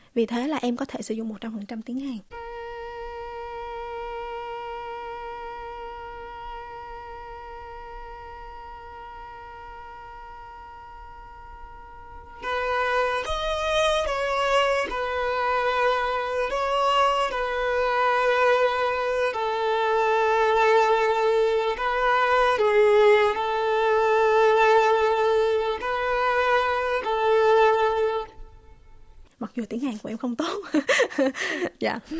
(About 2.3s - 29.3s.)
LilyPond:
\new Staff \with { instrumentName = "violin" } { \time 4/4 \tempo 4 = 74 ais'1~ | ais'1~ | ais'1~ | ais'8 b'4 dis''4 cis''4 b'8~ |
b'4. cis''4 b'4.~ | b'4 a'2. | b'4 gis'4 a'2~ | a'4 b'4. a'4. | }